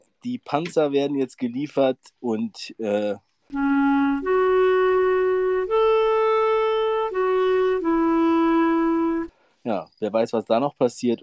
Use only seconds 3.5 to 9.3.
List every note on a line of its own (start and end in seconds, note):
3.50 4.22 C#4
4.22 5.67 F#4
5.67 7.11 A4
7.11 7.80 F#4
7.80 9.25 E4